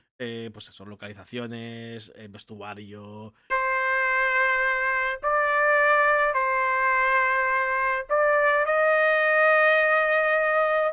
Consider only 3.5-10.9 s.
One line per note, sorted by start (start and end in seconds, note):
3.50 5.19 C5
5.22 6.34 D5
6.34 8.05 C5
8.09 8.65 D5
8.65 10.92 D#5